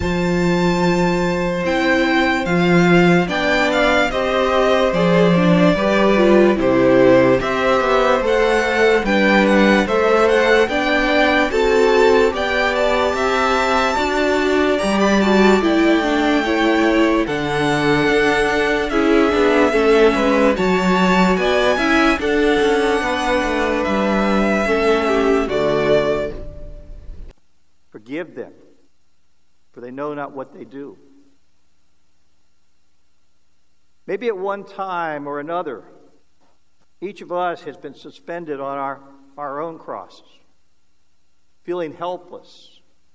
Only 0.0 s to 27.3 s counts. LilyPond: <<
  \new Staff \with { instrumentName = "violin" } { \time 4/4 \tempo 4 = 73 a''2 g''4 f''4 | g''8 f''8 dis''4 d''2 | c''4 e''4 fis''4 g''8 fis''8 | e''8 fis''8 g''4 a''4 g''8 a''8~ |
a''2 ais''16 b''16 a''8 g''4~ | g''4 fis''2 e''4~ | e''4 a''4 gis''4 fis''4~ | fis''4 e''2 d''4 | }
  \new Staff \with { instrumentName = "violin" } { \time 4/4 c''1 | d''4 c''2 b'4 | g'4 c''2 b'4 | c''4 d''4 a'4 d''4 |
e''4 d''2. | cis''4 a'2 gis'4 | a'8 b'8 cis''4 d''8 e''8 a'4 | b'2 a'8 g'8 fis'4 | }
  \new Staff \with { instrumentName = "viola" } { \time 4/4 f'2 e'4 f'4 | d'4 g'4 gis'8 d'8 g'8 f'8 | e'4 g'4 a'4 d'4 | a'4 d'4 fis'4 g'4~ |
g'4 fis'4 g'8 fis'8 e'8 d'8 | e'4 d'2 e'8 d'8 | cis'4 fis'4. e'8 d'4~ | d'2 cis'4 a4 | }
  \new Staff \with { instrumentName = "cello" } { \time 4/4 f2 c'4 f4 | b4 c'4 f4 g4 | c4 c'8 b8 a4 g4 | a4 b4 c'4 b4 |
c'4 d'4 g4 a4~ | a4 d4 d'4 cis'8 b8 | a8 gis8 fis4 b8 cis'8 d'8 cis'8 | b8 a8 g4 a4 d4 | }
>>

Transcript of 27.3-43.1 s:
forgive them, for they know not what they do. Maybe at one time or another, each of us has been suspended on our, our own crosses, feeling helpless